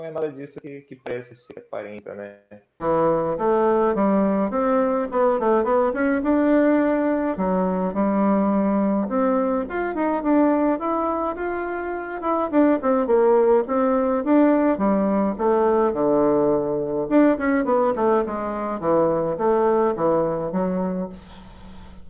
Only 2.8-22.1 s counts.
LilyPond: \new Staff \with { instrumentName = "bassoon" } { \time 4/4 \tempo 4 = 105 e4 a4 g4 c'4 | b8 a8 b8 cis'8 d'2 | fis4 g2 c'4 | f'8 dis'8 d'4 e'4 f'4~ |
f'8 e'8 d'8 c'8 ais4 c'4 | d'4 g4 a4 d4~ | d4 d'8 cis'8 b8 a8 gis4 | e4 a4 e4 fis4 | }